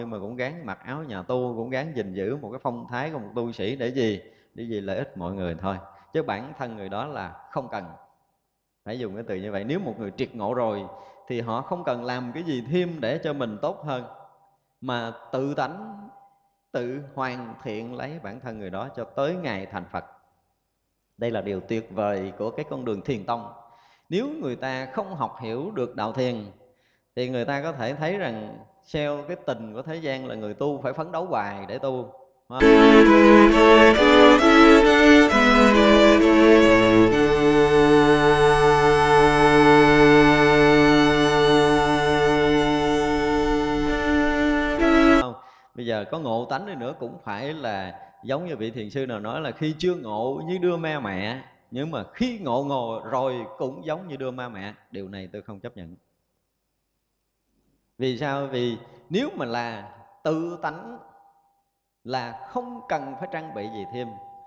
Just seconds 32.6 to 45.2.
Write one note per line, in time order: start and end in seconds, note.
32.60 33.06 A3
32.60 33.05 C#4
32.60 33.50 E4
32.60 33.04 A4
33.04 33.49 G#3
33.04 33.95 E4
33.04 33.49 B4
33.49 33.94 A3
33.49 33.96 A4
33.49 33.93 C#5
33.93 34.39 B3
33.93 34.41 D4
33.93 34.41 G#4
33.93 34.38 D5
34.38 34.84 C#4
34.38 34.83 E4
34.38 35.30 A4
34.38 34.83 E5
34.83 35.28 D4
34.83 35.30 D4
34.83 35.28 F#5
35.28 36.19 G#3
35.28 35.73 B3
35.28 36.20 B4
35.28 35.73 E5
35.73 37.08 E4
35.73 36.20 D5
36.19 36.64 A3
36.19 45.21 A4
36.19 37.10 C#5
36.65 37.10 A2
37.10 43.88 D3
37.10 44.77 D4
37.10 44.79 F#5
43.88 44.78 D4
44.77 45.21 C#4
44.77 45.21 E4
44.77 45.21 E5